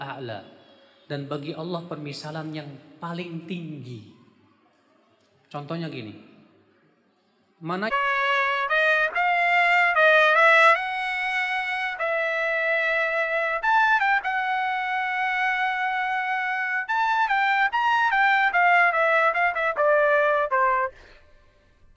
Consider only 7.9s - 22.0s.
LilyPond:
\new Staff \with { instrumentName = "trumpet" } { \time 4/4 \tempo 4 = 147 cis''2 dis''4 f''4~ | f''4 dis''4 e''4 fis''4~ | fis''2 e''2~ | e''2 a''4 g''8 fis''8~ |
fis''1~ | fis''2 a''4 g''4 | ais''4 g''4 f''4 e''4 | f''8 e''8 d''2 c''4 | }